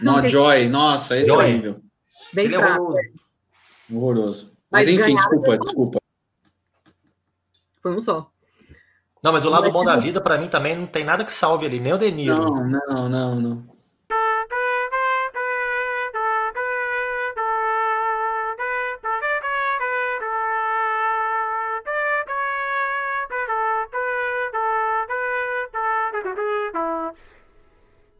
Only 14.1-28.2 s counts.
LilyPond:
\new Staff \with { instrumentName = "trumpet" } { \time 4/4 \tempo 4 = 147 a'4 b'4 c''4 b'4~ | b'4 a'4 b'2 | a'2. b'4 | a'8 d''8 cis''4 b'4 a'4~ |
a'2. d''4 | cis''2~ cis''8 b'8 a'4 | b'4. a'4. b'4~ | b'8 a'4 gis'16 fis'16 gis'4 e'4 | }